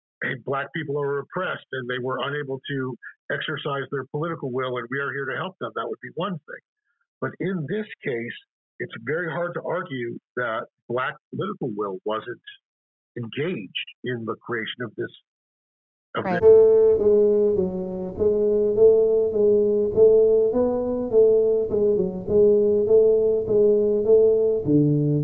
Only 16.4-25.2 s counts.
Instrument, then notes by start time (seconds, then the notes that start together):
tuba
16.41 A3
16.98 G#3
17.55 F#3
18.18 G#3
18.75 A3
19.32 G#3
19.95 A3
20.52 B3
21.11 A3
21.69 G#3
21.96 F#3
22.28 G#3
22.87 A3
23.47 G#3
24.04 A3
24.65 D3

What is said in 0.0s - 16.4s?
hey, black people are oppressed and they were unable to exercise their political will and we are here to help them, that would be one thing. But in this case, it's very hard to argue that black political will wasn't engaged in the creation of this of Right.